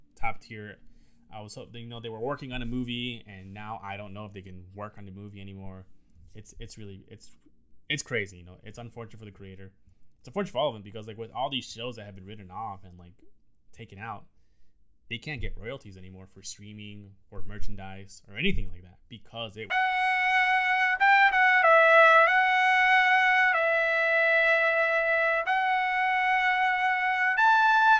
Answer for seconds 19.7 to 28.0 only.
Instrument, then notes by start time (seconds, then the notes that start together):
trumpet
19.70 F#5
20.99 G5
21.32 F#5
21.63 E5
22.27 F#5
23.53 E5
25.46 F#5
27.37 A5